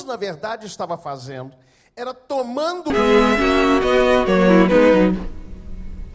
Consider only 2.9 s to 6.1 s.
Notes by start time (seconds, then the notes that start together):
2.90 B3 G#4 E5
2.96 G#3
3.36 A#3 C#4 F#4
3.81 B3 D#5
4.26 F#3 A#3 C#5
4.48 E4
4.67 G#3 B3 D#4 B4
4.93 F#3 D#4